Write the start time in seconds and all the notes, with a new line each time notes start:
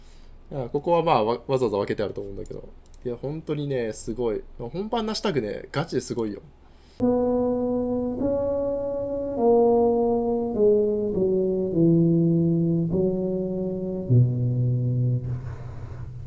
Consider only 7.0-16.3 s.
7.00 B3
8.20 C#4
9.37 A#3
10.54 G#3
11.14 F#3
11.72 E3
12.92 F#3
14.09 B2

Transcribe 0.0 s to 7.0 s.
あここはまあわ、わざわざ分けてあると思うんだけど。いや、本当にね、すごい。本番なしタグね、ガチですごいよ。